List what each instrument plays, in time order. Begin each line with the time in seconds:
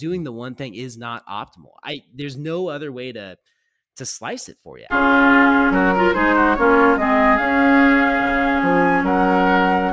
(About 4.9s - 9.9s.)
4.90 bassoon C#3, clarinet C#4, oboe F4, flute G#4
5.70 bassoon F#3, oboe F#4, flute A#4
5.95 clarinet F4, oboe A#4
6.13 bassoon G#3, clarinet D#4, oboe G#4, flute C5
6.35 oboe F#4
6.54 bassoon A#3, clarinet C#4, oboe F4, flute C#5
6.96 bassoon G#3, clarinet C4, oboe G#4, flute D#5
7.37 clarinet C#4, bassoon C#4, flute F5
8.20 bassoon C#3
8.62 bassoon F3, flute G#5
9.03 bassoon F#3, oboe A#4, flute F#5